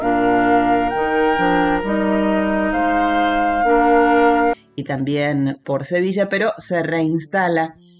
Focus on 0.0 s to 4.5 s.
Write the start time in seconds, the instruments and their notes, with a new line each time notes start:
0.00 bassoon A#2, clarinet D4, oboe A#4, flute F5
0.89 bassoon D#3, clarinet D#4, flute G5
1.36 bassoon F3, clarinet D4
1.83 bassoon G3, clarinet D#4, flute D#5
2.72 bassoon G#3, oboe C5, flute F5
3.63 bassoon A#3, clarinet D4, oboe A#4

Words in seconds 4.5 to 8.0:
y también por Sevilla, pero se reinstala